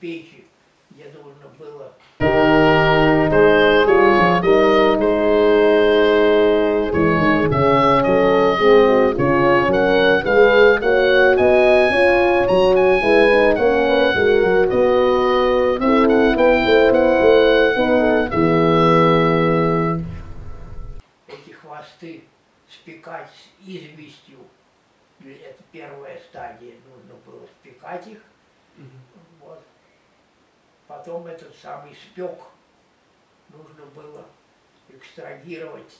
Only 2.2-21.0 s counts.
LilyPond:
<<
  \new Staff \with { instrumentName = "oboe" } { \time 4/4 \tempo 4 = 108 ais'2 c''4 cis''4 | dis''4 c''2.~ | c''8 cis''4 e''4 dis''4.~ | dis''8 cis''4 fis''4 f''4 fis''8~ |
fis''8 gis''2 ais''8 gis''4~ | gis''8 fis''2 dis''4.~ | dis''8 e''8 fis''8 g''4 fis''4.~ | fis''4 e''2. | }
  \new Staff \with { instrumentName = "horn" } { \time 4/4 g'2 gis'2 | ais'4 gis'2.~ | gis'2~ gis'8 a'4 gis'8 | fis'8 f'4 ais'4 b'4 cis''8~ |
cis''8 dis''4 cis''2 b'8~ | b'8 cis''8 b'8 ais'4 b'4.~ | b'8 a'4 b'8 c''2 | b'8 a'8 gis'2. | }
  \new Staff \with { instrumentName = "horn" } { \time 4/4 dis'2. f'4 | dis'1~ | dis'8 gis4 cis'2 c'8~ | c'8 cis'2 gis'4 fis'8~ |
fis'4. f'4 fis'4 e'8 | dis'8 cis'4 fis'2~ fis'8~ | fis'8 e'2.~ e'8 | dis'4 b2. | }
  \new Staff \with { instrumentName = "tuba" } { \time 4/4 dis2 gis4 g8 f8 | g4 gis2.~ | gis8 e8 dis8 cis4 fis4 gis8~ | gis8 cis4 fis4 gis4 ais8~ |
ais8 b4 cis'4 fis4 gis8~ | gis8 ais4 gis8 fis8 b4.~ | b8 c'4 b8 a8 b8 a4 | b4 e2. | }
>>